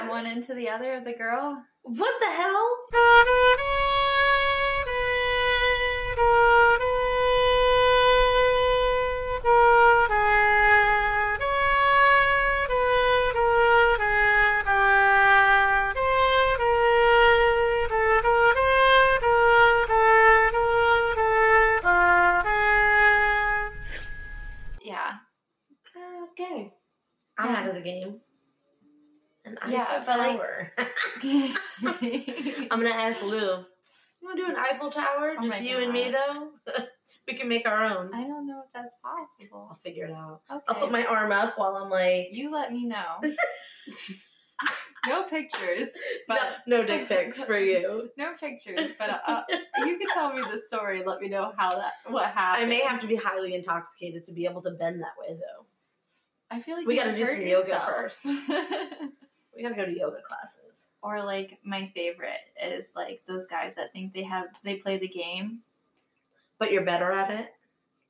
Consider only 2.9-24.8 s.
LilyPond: \new Staff \with { instrumentName = "oboe" } { \time 4/4 \tempo 4 = 92 ais'8 b'8 cis''2 b'4~ | b'4 ais'4 b'2~ | b'2 ais'4 gis'4~ | gis'4 cis''2 b'4 |
ais'4 gis'4 g'2 | c''4 ais'2 a'8 ais'8 | c''4 ais'4 a'4 ais'4 | a'4 f'4 gis'2 | }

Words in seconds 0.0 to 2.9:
from one end to the other of the girl. What the hell?